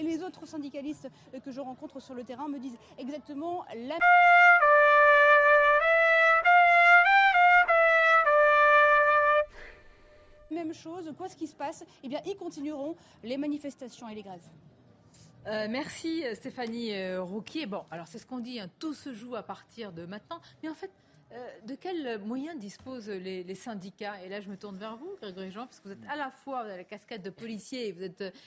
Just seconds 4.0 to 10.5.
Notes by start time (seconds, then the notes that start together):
4.00 F5
4.60 D5
5.80 E5
6.44 F5
7.05 G5
7.33 F5
7.67 E5
8.25 D5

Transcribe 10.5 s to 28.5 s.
même chose. Quoi ce qui se passe? Eh bien, ils continueront les manifestations et les grèves. merci Stéphanie Rouquier. Bon, alors c'est ce qu'on dit, hein. tout se joue à partir de maintenant. Mais en fait, euh, de quels moyens disposent les, syndicats? Et là, je me tourne vers vous, Grégory Jean, parce que vous êtes à la fois dans la casquette de policier et vous êtes euh,